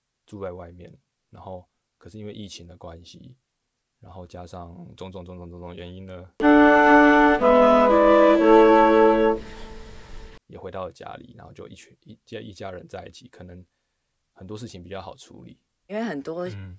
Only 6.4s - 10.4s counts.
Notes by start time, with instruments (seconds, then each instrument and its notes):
6.40 bassoon D4, viola D4, saxophone A4, clarinet F#5
7.39 bassoon G#3, viola B3, saxophone B4, clarinet E5
7.89 viola E4, clarinet D5
8.38 bassoon A3, saxophone A4, clarinet C#5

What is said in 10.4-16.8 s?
也回到了家里，然后就一群一家一家人在一起，可能很多事情比较好处理。因为很多